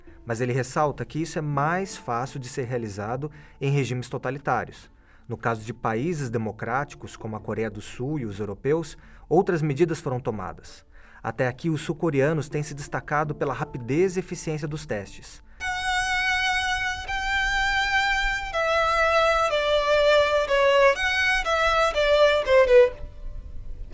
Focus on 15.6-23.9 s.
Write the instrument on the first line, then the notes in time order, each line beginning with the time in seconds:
violin
15.60 F#5
17.07 G5
18.52 E5
19.50 D5
20.47 C#5
20.95 F#5
21.44 E5
21.94 D5
22.45 C5
22.67 B4